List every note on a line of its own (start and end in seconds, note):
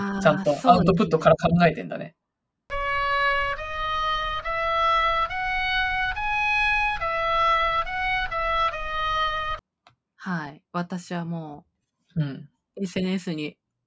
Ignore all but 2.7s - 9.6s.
2.70 3.56 C#5
3.56 4.42 D#5
4.43 5.29 E5
5.29 6.14 F#5
6.15 7.00 G#5
7.00 7.85 E5
7.85 8.28 F#5
8.30 8.72 E5
8.72 9.57 D#5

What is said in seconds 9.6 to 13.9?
はい。私はもうん。う SNS に